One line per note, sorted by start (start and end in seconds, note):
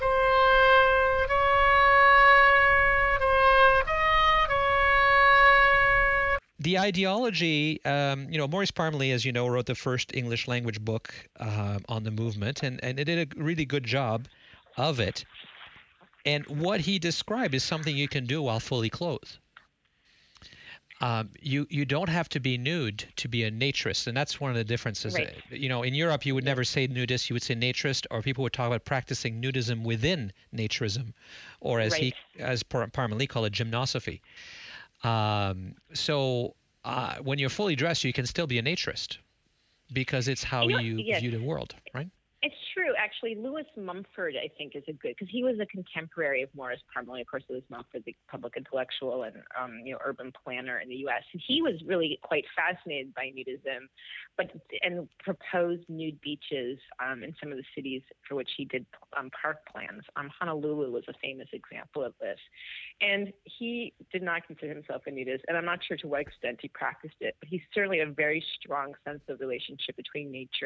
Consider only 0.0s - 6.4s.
0.00 1.28 C5
1.28 3.19 C#5
3.19 3.83 C5
3.86 4.48 D#5
4.48 6.39 C#5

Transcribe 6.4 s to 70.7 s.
the ideology, um, you know, Maurice Parmelee, as you know, wrote the first English language book uh, on the movement, and, and it did a really good job of it. And what he described is something you can do while fully clothed. Um, you you don't have to be nude to be a naturist, and that's one of the differences. Right. You know, in Europe, you would never say nudist; you would say naturist, or people would talk about practicing nudism within naturism, or as right. he as Parmelee called it, gymnosophy. Um, so uh, when you're fully dressed, you can still be a naturist because it's how you, know, you yes. view the world, right? It's true, actually. Lewis Mumford, I think, is a good because he was a contemporary of Maurice Parmelee. Of course, Lewis Mumford, the public intellectual and um, you know urban planner in the U.S. And he was really quite fascinated by nudism, but and proposed nude beaches um, in some of the cities for which he did um, park plans. Um, Honolulu was a famous example of this, and he did not consider himself a nudist, and I'm not sure to what extent he practiced it, but he certainly had a very strong sense of relationship between nature